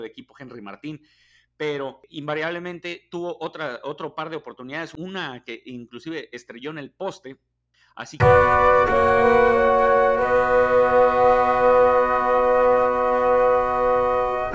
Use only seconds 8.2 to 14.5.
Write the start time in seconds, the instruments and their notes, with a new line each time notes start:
8.20 double bass B3, trombone F#4, horn B4, flute D5
8.85 double bass A#3, horn C#5, flute F#5
9.22 horn B4
9.52 horn C#5
10.17 double bass B3, horn B4, flute D#5